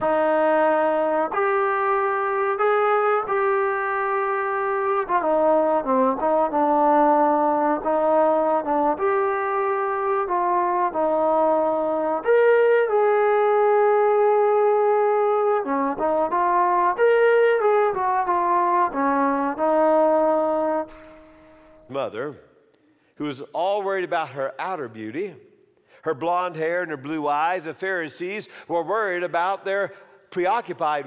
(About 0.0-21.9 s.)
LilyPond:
\new Staff \with { instrumentName = "trombone" } { \time 4/4 \tempo 4 = 92 dis'2 g'2 | gis'4 g'2~ g'8. f'16 | dis'4 c'8 dis'8 d'2 | dis'4~ dis'16 d'8 g'2 f'16~ |
f'8. dis'2 ais'4 gis'16~ | gis'1 | cis'8 dis'8 f'4 ais'4 gis'8 fis'8 | f'4 cis'4 dis'2 | }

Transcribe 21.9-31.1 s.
mother, who was all worried about her outer beauty, her blonde hair and her blue eyes. The Pharisees were worried about their, preoccupied